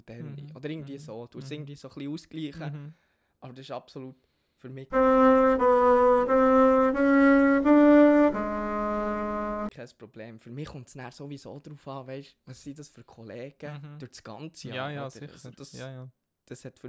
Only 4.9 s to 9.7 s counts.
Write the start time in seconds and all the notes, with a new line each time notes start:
4.92 C4
5.58 B3
6.27 C4
6.93 C#4
7.63 D4
8.33 G#3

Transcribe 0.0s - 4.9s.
und den Mhm, ein. Oder irgendwie mhm, so. Du es mhm. irgendwie so ein bisschen ausgleichen. Mhm. Aber das ist absolut für mich